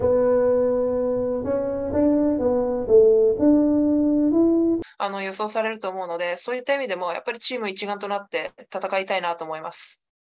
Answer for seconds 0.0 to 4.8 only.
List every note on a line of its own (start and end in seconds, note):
0.00 1.44 B3
1.44 1.92 C#4
1.92 2.38 D4
2.38 2.86 B3
2.87 3.35 A3
3.38 4.31 D4
4.31 4.79 E4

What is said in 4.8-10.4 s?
あの予想されると思うので、そういった意味でも、やっぱりチーム一丸となって戦いたいなと思います。